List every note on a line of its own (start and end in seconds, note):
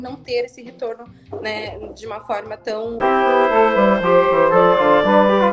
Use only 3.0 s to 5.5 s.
3.00 3.24 C4
3.00 4.02 E4
3.00 3.49 G4
3.00 4.52 C5
3.24 3.49 B3
3.50 3.75 A3
3.50 3.72 A4
3.72 4.00 G3
3.72 3.97 B4
4.00 4.26 F3
4.00 4.51 G4
4.00 5.04 C5
4.31 4.51 E3
4.51 4.77 F3
4.51 4.76 A4
4.51 5.52 D5
4.77 5.04 D3
4.77 5.03 F4
5.03 5.52 G3
5.03 5.28 D4
5.03 5.52 B4
5.28 5.41 G4
5.41 5.52 F4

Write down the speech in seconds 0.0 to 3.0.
não ter esse retorno, né, de uma forma tão